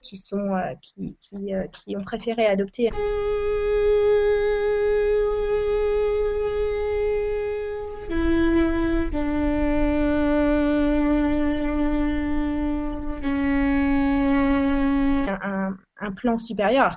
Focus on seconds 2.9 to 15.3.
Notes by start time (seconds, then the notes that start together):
2.93 G#4
8.09 E4
9.11 D4
13.21 C#4